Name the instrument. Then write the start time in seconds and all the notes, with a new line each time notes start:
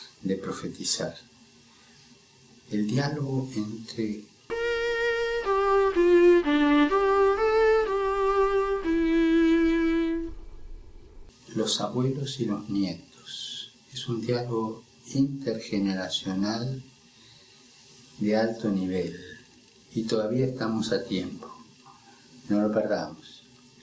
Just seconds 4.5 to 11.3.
viola
4.50 A#4
5.44 G4
5.95 F4
6.44 D4
6.90 G4
7.37 A4
7.85 G4
8.83 E4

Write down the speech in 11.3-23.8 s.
los abuelos y los nietos. Es un diálogo intergeneracional de alto nivel y todavía estamos a tiempo. No lo perdamos.